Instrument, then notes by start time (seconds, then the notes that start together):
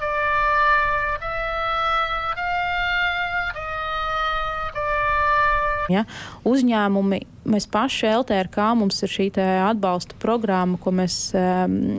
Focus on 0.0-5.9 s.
oboe
0.00 D5
1.20 E5
2.35 F5
3.54 D#5
4.74 D5